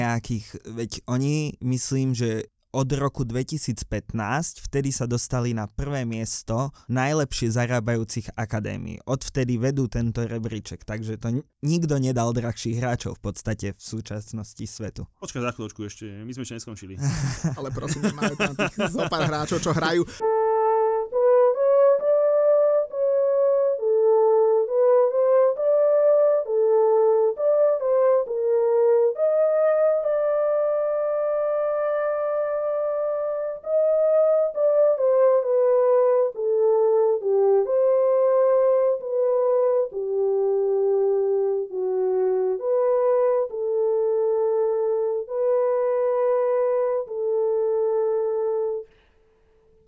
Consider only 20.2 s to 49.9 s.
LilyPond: \new Staff \with { instrumentName = "horn" } { \time 4/4 \tempo 4 = 67 a'4 b'8 cis''8 d''4 cis''4 | a'4 b'8 c''8 d''4 a'4 | d''8 c''8 ais'4 dis''4 d''4~ | d''2. dis''4 |
d''8 c''8 b'4 a'4 g'8 c''8~ | c''4 b'4 g'2 | fis'4 b'4 a'2 | b'2 a'2 | }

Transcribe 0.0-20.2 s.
nejakých, veď oni myslím, že od roku 2015, vtedy sa dostali na prvé miesto najlepšie zarábajúcich akadémií. Odvtedy vedú tento rebríček, takže to nikto nedal drahších hráčov v podstate v súčasnosti svetu. počkaj za chvíľočku ešte, my sme ešte neskončili. Ale prosím, máme tam tých zo pár hráčov, čo hrajú.